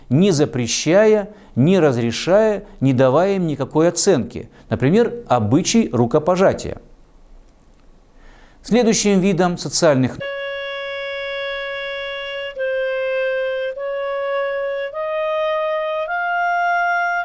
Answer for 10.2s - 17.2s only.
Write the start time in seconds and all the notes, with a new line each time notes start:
10.20 C#5
12.55 C5
13.75 C#5
14.92 D#5
16.07 F5